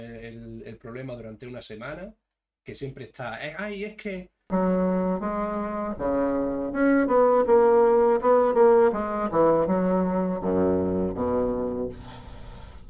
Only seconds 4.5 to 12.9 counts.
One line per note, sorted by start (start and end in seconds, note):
4.50 5.20 F#3
5.20 5.94 G#3
5.98 6.72 C#3
6.72 7.07 C#4
7.07 7.44 B3
7.46 8.20 A#3
8.21 8.54 B3
8.54 8.91 A#3
8.92 9.29 G#3
9.31 9.66 E3
9.66 10.41 F#3
10.41 11.14 F#2
11.14 11.88 B2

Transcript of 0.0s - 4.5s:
el, el- el problema durante una semana que siempre está. "Eh, Ay, es que,